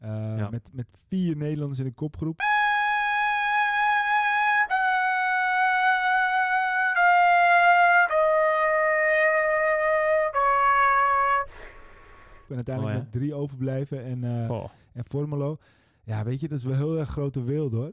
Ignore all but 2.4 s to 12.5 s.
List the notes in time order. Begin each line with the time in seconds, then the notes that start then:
2.40 G#5
4.69 F#5
6.95 F5
8.09 D#5
10.33 C#5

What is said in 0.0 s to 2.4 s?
Eh, Ja. met, met vier Nederlanders in de kopgroep.